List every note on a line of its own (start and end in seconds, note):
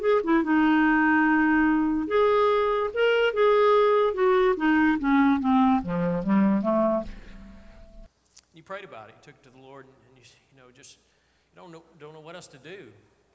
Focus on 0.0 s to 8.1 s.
0.00 0.21 G#4
0.23 0.43 E4
0.43 2.07 D#4
2.07 2.90 G#4
2.93 3.33 A#4
3.33 4.13 G#4
4.13 4.55 F#4
4.56 4.98 D#4
4.99 5.40 C#4
5.40 5.81 C4
5.82 6.23 F3
6.23 6.61 G3
6.61 7.03 A3